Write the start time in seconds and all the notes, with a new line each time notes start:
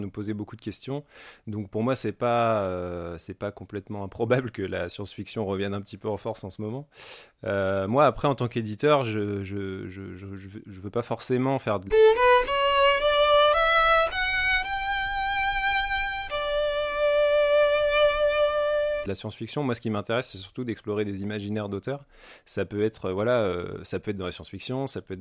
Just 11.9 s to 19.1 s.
11.91 A4
12.16 B4
12.46 C#5
13.00 D5
13.53 E5
14.11 F#5
14.63 G5
16.30 D5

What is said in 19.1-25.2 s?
la science-fiction. Moi, ce qui m'intéresse, c'est surtout d'explorer des imaginaires d'auteurs. Ça peut être, euh, voilà, euh, ça peut être dans la science-fiction, ça peut être